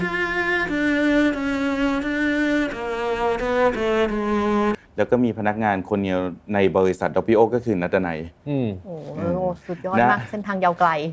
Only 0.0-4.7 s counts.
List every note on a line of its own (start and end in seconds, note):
0.00 0.68 F4
0.68 1.34 D4
1.34 2.02 C#4
2.02 2.70 D4
2.71 3.39 A#3
3.39 3.73 B3
3.75 4.09 A3
4.09 4.75 G#3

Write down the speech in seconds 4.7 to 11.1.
แล้วก็มีพนักงานคนเดียวในบริษัทดอปิโอก็คือนัตนัยอืมโอ้โหสุดยอดนะมากเส้นทางยาวไกล